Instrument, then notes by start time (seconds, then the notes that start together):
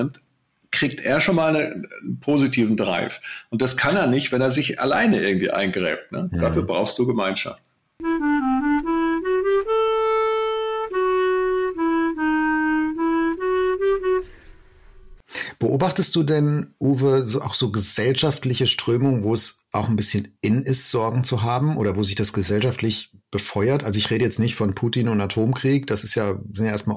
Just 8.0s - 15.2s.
clarinet
8.00 E4
8.19 D4
8.39 C4
8.60 D4
8.82 E4
9.21 F#4
9.42 G4
9.65 A4
10.90 F#4
11.74 E4
12.13 D#4
12.94 E4
13.36 F#4
13.78 G4
13.99 F#4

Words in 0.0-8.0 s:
nimmt, kriegt er schon mal eine, einen positiven Drive. Und das kann er nicht, wenn er sich alleine irgendwie eingräbt. Ne? Ja. Dafür brauchst du Gemeinschaft.